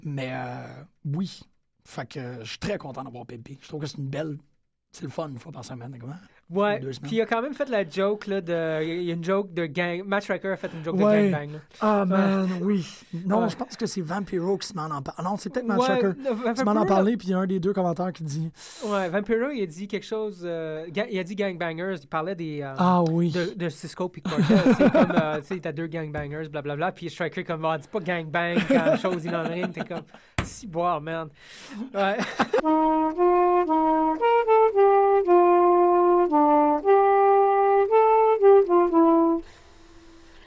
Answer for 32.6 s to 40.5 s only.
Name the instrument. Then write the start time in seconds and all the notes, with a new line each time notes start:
saxophone
32.60 D#4
33.14 F4
33.65 D#4
34.19 A#4
34.44 A4
34.71 G4
35.22 F4
36.28 D4
36.82 G4
37.88 A4
38.38 G4
38.64 F4
38.89 E4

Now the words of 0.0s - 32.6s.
Mais euh, oui, fait que je suis très content d'avoir Pimpy. Je trouve que c'est une belle. C'est le fun une fois par semaine. Comment? Ouais, puis il a quand même fait la joke, là, de... Il y a une joke de gang... Matt Striker a fait une joke Ouais. de gangbang. Ah, man, oui. Non, Ouais. je pense que c'est Vampiro qui se m'en en parle. Non, c'est peut-être Matt Vampiro, Tu m'en en là- parlé, puis il y a un des deux commentaires qui dit Ouais, Vampiro, il a dit quelque chose... euh, il a dit gangbangers, il parlait des... euh, Ah oui. de, de Cisco puis Cortez. c'est comme, euh, tu sais, t'as deux gangbangers, blablabla. Puis Striker, comme, ah, dis pas gangbang quand chose il en ring. T'es comme, si boire, man. Ouais.